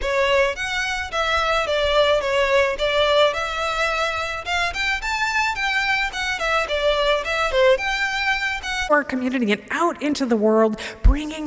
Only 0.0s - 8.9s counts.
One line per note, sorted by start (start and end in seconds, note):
0.02 0.55 C#5
0.55 1.11 F#5
1.11 1.66 E5
1.66 2.20 D5
2.20 2.76 C#5
2.78 3.33 D5
3.33 4.44 E5
4.45 4.73 F5
4.73 5.01 G5
5.01 5.55 A5
5.55 6.10 G5
6.12 6.39 F#5
6.39 6.66 E5
6.68 7.23 D5
7.24 7.51 E5
7.51 7.77 C5
7.77 8.61 G5
8.62 8.89 F#5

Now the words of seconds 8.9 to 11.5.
our community and out into the world, bringing